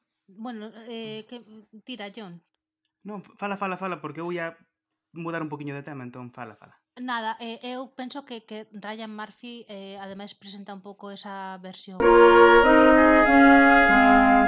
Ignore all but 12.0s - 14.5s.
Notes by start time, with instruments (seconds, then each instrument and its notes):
12.00 bassoon A#3, clarinet F4, oboe A#4, flute C#5
12.61 bassoon C4, clarinet D#4, flute D#5
12.96 oboe G#4
13.25 clarinet C#4, bassoon C#4, flute F5
13.88 bassoon G#3, clarinet C4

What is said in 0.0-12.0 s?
bueno, eh, mm. que tira John. Non, fala, fala, fala porque eu ia mudar un poquinho de tema, entón fala, fala. Nada, eh, eu penso que, que Ryan Murphy eh, ademais presenta un pouco esa versión